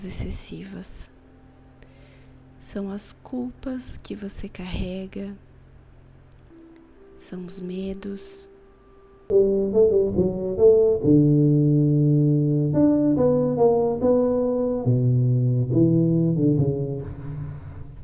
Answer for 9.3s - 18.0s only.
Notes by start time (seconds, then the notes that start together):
9.30 G3
9.73 A3
9.90 G3
10.16 F#3
10.57 A3
11.04 D3
12.73 D4
13.16 B3
13.57 A#3
14.01 B3
14.85 B2
15.72 E3
16.36 D3
16.58 C#3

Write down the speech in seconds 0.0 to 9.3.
excessivas. São as culpas que você carrega, são os medos,